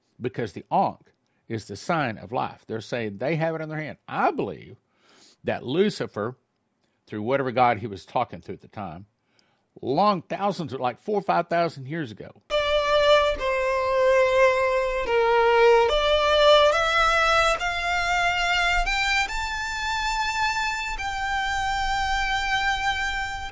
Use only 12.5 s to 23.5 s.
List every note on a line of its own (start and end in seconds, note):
12.50 13.35 D5
13.39 15.05 C5
15.05 15.88 A#4
15.88 16.72 D5
16.72 17.56 E5
17.59 18.85 F5
18.85 19.27 G5
19.28 20.97 A5
20.98 23.51 G5